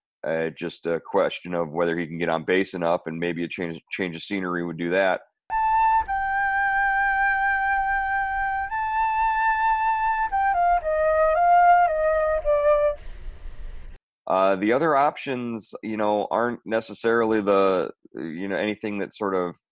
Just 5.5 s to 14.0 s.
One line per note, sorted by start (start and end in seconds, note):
5.50 6.03 A5
6.07 8.69 G5
8.69 10.28 A5
10.31 10.53 G5
10.53 10.80 F5
10.82 11.34 D#5
11.34 11.87 F5
11.87 12.40 D#5
12.43 12.96 D5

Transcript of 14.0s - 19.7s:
Uh, the other options, you know, aren't necessarily the you know anything that sort of